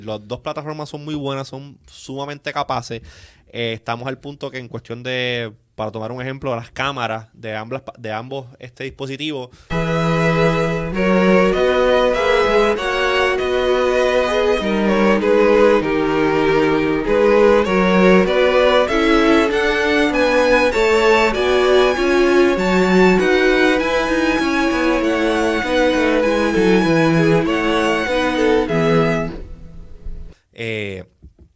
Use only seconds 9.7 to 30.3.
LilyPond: <<
  \new Staff \with { instrumentName = "violin" } { \time 4/4 \tempo 4 = 98 e''2 cis''4 dis''4 | e''4 fis''4 dis''2~ | dis''8 cis''8 b'4 ais'2 | b'4 cis''4 d''4 e''4 |
fis''4 gis''4 a''4 gis''4~ | gis''4 a''4 fis''4 gis''4~ | gis''4 fis''2 gis''4~ | gis''4 fis''2 e''4 | }
  \new Staff \with { instrumentName = "violin" } { \time 4/4 b'2 ais'4 b'4~ | b'4 cis''4 b'2 | ais'4 gis'4 g'2 | gis'4 ais'4 b'4 a'4~ |
a'4 b'4 cis''4 d''4 | cis''2 b'2 | cis''2 b'4. a'8 | b'8 gis'8 cis''4 b'8 a'8 gis'4 | }
  \new Staff \with { instrumentName = "viola" } { \time 4/4 gis'2 fis'2 | gis'4 fis'2~ fis'8 gis'8 | dis'1~ | dis'4 fis'2 e'4 |
d'2 a'4 fis'4 | f'4 fis'2 e'4~ | e'2 dis'4 e'4~ | e'2 dis'4 b4 | }
  \new Staff \with { instrumentName = "cello" } { \time 4/4 e2 fis4 b4 | ais8 gis8 ais4 b2 | g4 gis4 dis2 | gis4 fis4 b4 cis'4 |
d'4 b4 a4 b4 | cis'4 fis4 dis'4 e'8 dis'8 | cis'8 b8 a4 b8 a8 gis8 fis8 | e4 a4 b4 e4 | }
>>